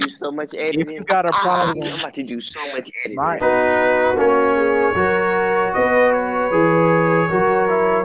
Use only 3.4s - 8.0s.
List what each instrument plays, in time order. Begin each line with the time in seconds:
3.40 tuba B3, trombone D#4, horn F#4, trumpet B4
4.15 tuba A#3, trombone C#4, trumpet C#5
4.55 horn G#4
4.94 tuba F#3, trombone F#4, horn A#4
5.73 tuba B3, horn B4, trumpet D#5
6.13 trumpet C#5
6.51 tuba E3, trombone G#4
7.28 tuba F#3, trombone F#4, horn A#4
7.68 trombone E4